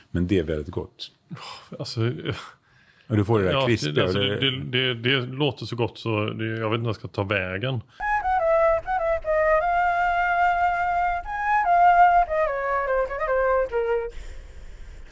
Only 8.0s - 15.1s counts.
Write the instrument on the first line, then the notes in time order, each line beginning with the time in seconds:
flute
8.00 G#5
8.22 F#5
8.39 E5
8.85 F#5
8.98 E5
9.24 D#5
9.60 F5
11.24 G#5
11.64 F5
12.27 D#5
12.46 C#5
12.86 C5
13.08 C#5
13.18 D#5
13.27 C5
13.71 A#4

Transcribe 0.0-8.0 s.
Men det är väldigt gott. Alltså, Och du får det där ja, krispiga. alltså, det, det, det, det låter så gott så jag vet inte vad jag ska ta vägen.